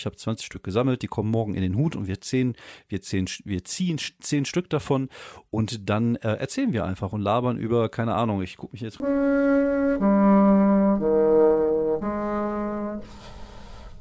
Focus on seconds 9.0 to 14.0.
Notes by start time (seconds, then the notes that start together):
9.00 C#4
9.99 G3
10.98 D#3
12.00 G#3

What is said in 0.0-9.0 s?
Ich habe 20 Stück gesammelt, die kommen morgen morgen in den Hut und wir ziehen, wir ziehen, wir ziehen zehn Stück davon und dann äh, erzählen wir einfach und labern über, keine Ahnung, ich gucke mich jetzt